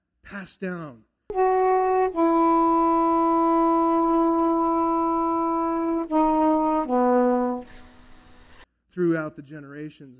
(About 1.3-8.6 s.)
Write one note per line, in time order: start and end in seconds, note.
1.30 2.09 F#4
2.10 6.05 E4
6.07 6.85 D#4
6.85 7.64 B3